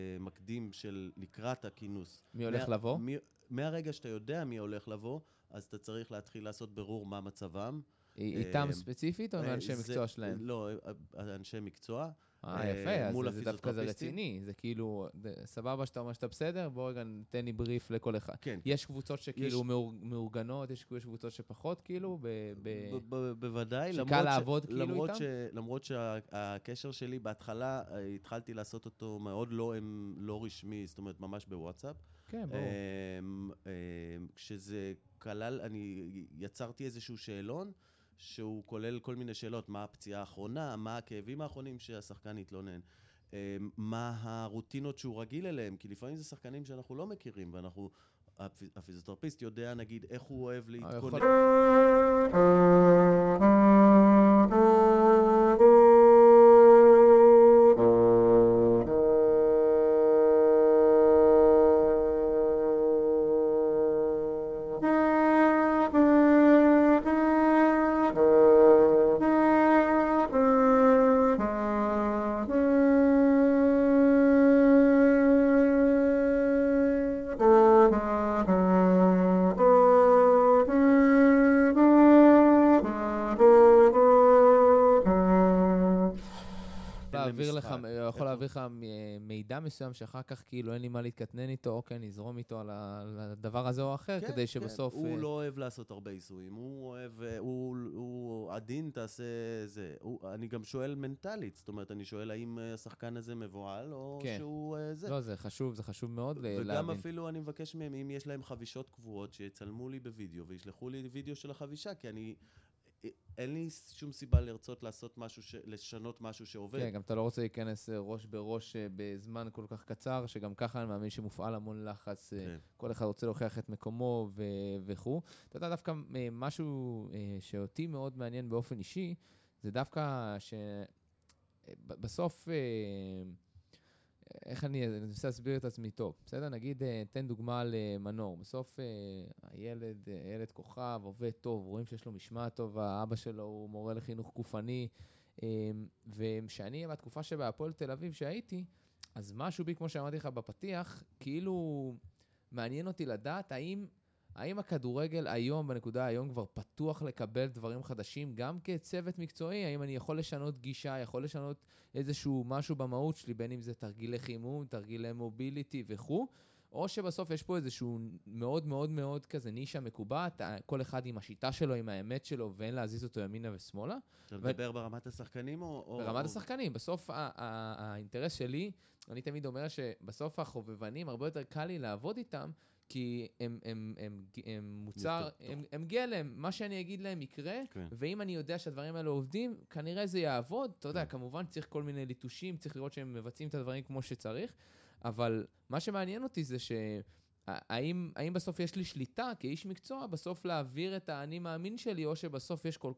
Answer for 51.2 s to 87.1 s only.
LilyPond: \new Staff \with { instrumentName = "bassoon" } { \time 4/4 \tempo 4 = 55 c'4 f4 g4 a4 | ais2 ais,4 dis4~ | dis1~ | dis8 dis'4 d'4 dis'4 dis8~ |
dis8 dis'4 c'4 gis4 cis'8~ | cis'1 | a8 gis8 fis4 b4 cis'4 | d'4 gis8 ais8 b4 fis4 | }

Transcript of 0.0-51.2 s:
מקדים של לקראת הכינוס. מי הולך מה, לבוא? מי, מהרגע שאתה יודע מי הולך לבוא, אז אתה צריך להתחיל לעשות ברור מה מצבם. איתם אה, ספציפית או עם אה, אנשי מקצוע שלהם? לא, אנשי מקצוע. אה, אה, יפה, אז זה דווקא זה. רציני. זה כאילו, סבבה שאתה אומר שאתה בסדר, בוא רגע תן לי בריף לכל אחד. כן. יש קבוצות שכאילו מאורגנות, יש קבוצות שפחות, כאילו, בוודאי, שקל לעבוד כאילו איתם? למרות שהקשר שלי בהתחלה, התחלתי לעשות אותו מאוד לא לא רשמי, זאת אומרת, ממש בוואטסאפ. כן, ברור. אמ, אמ, כשזה כלל, אני יצרתי איזשהו שאלון, שהוא כולל כל מיני שאלות, מה הפציעה האחרונה, מה הכאבים האחרונים שהשחקן התלונן. אמ, מה הרוטינות שהוא רגיל אליהם, כי לפעמים זה שחקנים שאנחנו לא מכירים, ואנחנו... הפי- הפיזיותרפיסט יודע, נגיד, איך הוא אוהב הוא להתכונן